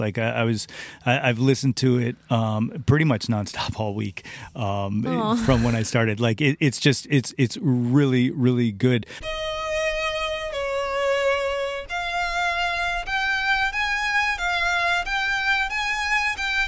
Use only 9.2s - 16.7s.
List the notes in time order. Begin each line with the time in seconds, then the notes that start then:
9.22 D#5
10.52 C#5
11.88 F5
13.06 G5
13.72 G#5
14.38 F5
15.05 G5
15.69 G#5
16.37 G5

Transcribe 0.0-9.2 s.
Like I, I was, I, have listened to it um, pretty much nonstop all week um, from when I started. Like it, it's just it's it's really really good.